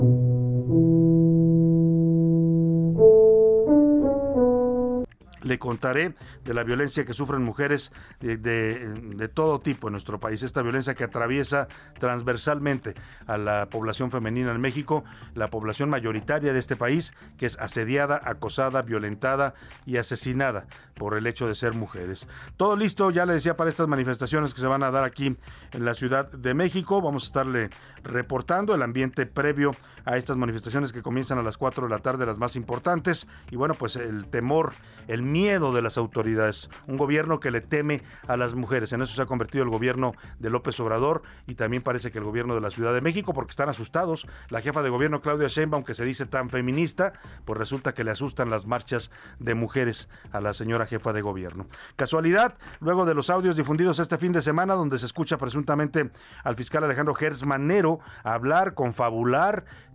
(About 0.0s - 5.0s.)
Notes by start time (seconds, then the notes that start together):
0.00 B2
0.68 E3
2.97 A3
3.66 D4
4.02 C#4
4.34 B3